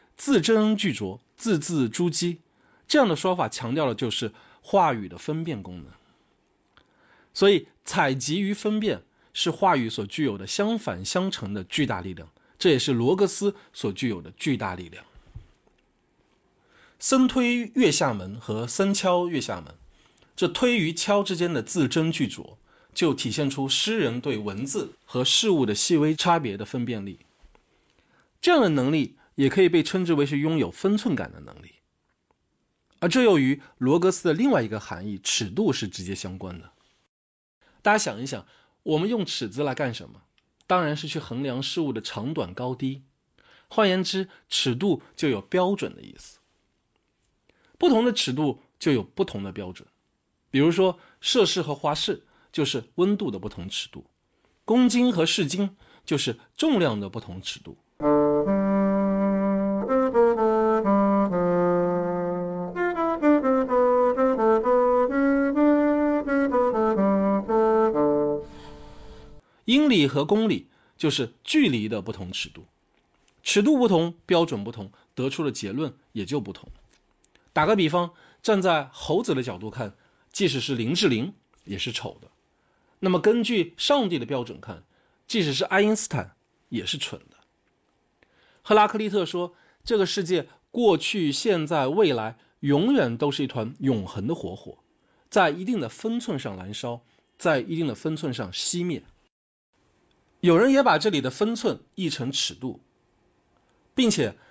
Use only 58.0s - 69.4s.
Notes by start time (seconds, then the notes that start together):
58.00 D3
58.44 G3
59.87 C4
60.13 A#3
60.35 A3
60.83 G3
61.29 F3
62.74 F4
62.94 E4
63.21 D4
63.41 C4
63.67 B3
64.15 C4
64.36 A3
64.62 B3
65.08 C#4
65.53 D4
66.25 C#4
66.50 B3
66.72 A3
66.95 G3
67.47 A3
67.92 D3